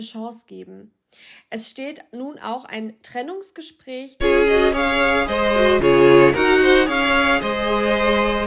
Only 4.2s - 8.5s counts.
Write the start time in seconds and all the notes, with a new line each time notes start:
4.20 C#4 F4 G#4 C#5
4.47 F#4 D#5
4.72 G#4 C#5 F5
5.27 G#3 C5 D#5
5.55 F#4
5.79 C#3 F4 G#4 C#5
6.32 D#4 F#4 A#4 F#5
6.62 C5
6.85 C#4 G#4 C#5 F5
7.41 G#3 C5 D#5